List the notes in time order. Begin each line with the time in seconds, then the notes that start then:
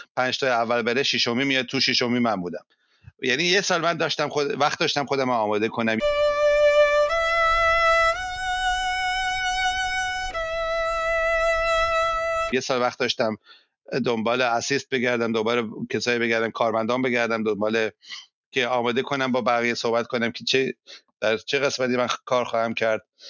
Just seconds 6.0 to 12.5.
6.00 D5
7.09 E5
8.14 F#5
10.33 E5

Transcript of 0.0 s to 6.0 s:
پنج تا اول بره ششمی میاد تو ششمی من بودم. یعنی یه سال من داشتم خود وقت داشتم خودم آماده کنم.